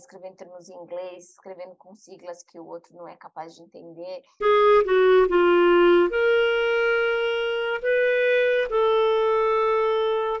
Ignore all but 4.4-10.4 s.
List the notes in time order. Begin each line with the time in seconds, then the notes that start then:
4.40 G#4
4.84 F#4
5.28 F4
6.09 A#4
7.82 B4
8.69 A4